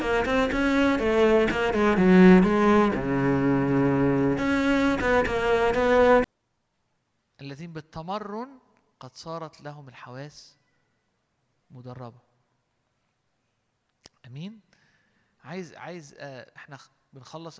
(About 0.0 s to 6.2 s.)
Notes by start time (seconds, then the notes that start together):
0.00 A#3
0.25 C4
0.52 C#4
0.99 A3
1.50 A#3
1.73 G#3
1.97 F#3
2.43 G#3
2.95 C#3
4.37 C#4
5.00 B3
5.26 A#3
5.74 B3